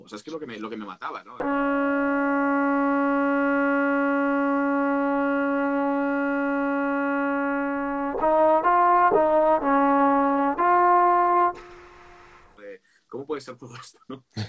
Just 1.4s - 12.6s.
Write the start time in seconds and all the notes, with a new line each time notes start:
1.40 C#4
8.20 D#4
8.63 F4
9.14 D#4
9.61 C#4
10.58 F4